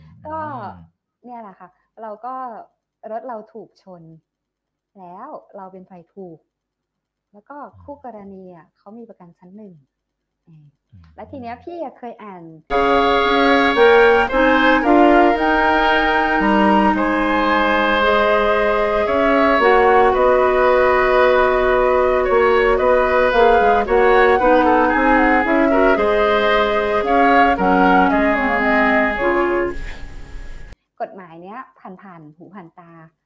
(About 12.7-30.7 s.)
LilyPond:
<<
  \new Staff \with { instrumentName = "flute" } { \time 4/4 \tempo 4 = 113 f''2 g''4 gis''4 | f''4 g''2 ais''4 | gis''2 dis''2 | e''4 fis''4 dis''2~ |
dis''2 cis''4 dis''4 | f''4 fis''2 gis''8 fis''8 | e''4 dis''2 f''4 | fis''4 dis''8 cis''8 dis''4 cis''4 | }
  \new Staff \with { instrumentName = "oboe" } { \time 4/4 cis''2. c''4 | ais'1 | c''1 | cis''2 b'2~ |
b'2 cis''4 b'4~ | b'4 cis''4 b'8 a'8 gis'4~ | gis'8 ais'8 c''2 cis''4 | ais'4 gis'2. | }
  \new Staff \with { instrumentName = "clarinet" } { \time 4/4 gis'2 ais'4 dis'4 | f'4 dis'2.~ | dis'2 gis'2~ | gis'4 fis'2.~ |
fis'1 | gis'4 fis'4 dis'2 | e'8 fis'8 gis'2. | cis'4. c'16 ais16 c'4 f'4 | }
  \new Staff \with { instrumentName = "bassoon" } { \time 4/4 cis4 cis'4 ais4 c'4 | d'4 dis'2 g4 | gis1 | cis'4 ais4 b2~ |
b2 ais4 b4 | ais8 gis8 ais4 b4 c'4 | cis'4 gis2 cis'4 | fis4 gis2 cis4 | }
>>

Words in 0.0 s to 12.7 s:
ก็เนี่ยแหละค่ะเราก็รถเราถูกชนแล้วเราเป็นฝ่ายถูกแล้วก็คู่กรณีอะเขามีประกันชั้นหนึ่งเอออืมแล้วทีเนี้ยพี่อะเคยอ่าน